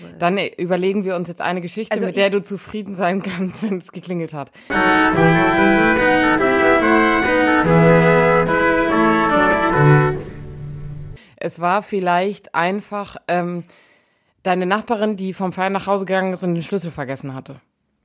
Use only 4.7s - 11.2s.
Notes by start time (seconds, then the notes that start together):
4.70 F#3 D#4 A4 F#5
5.12 E3 E4 G4 G5
5.34 F#3 A4
5.55 G3 B4
5.76 A3
5.97 B3 D#4 F#5
6.21 A4
6.38 C4 E4 G4 E5
6.60 B3
6.80 A3 C5 F#5
7.23 B3 D#4 B4
7.46 A4
7.63 E3 B3 G#4 E5
8.46 G#3 E4 B4
8.89 A3 A4 C#5
9.30 F#3 D4 D5
9.53 E4
9.71 D3 F#4 B4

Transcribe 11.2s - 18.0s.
Es war vielleicht einfach, ähm, deine Nachbarin, die vom Feiern nach Hause gegangen ist und den Schlüssel vergessen hatte.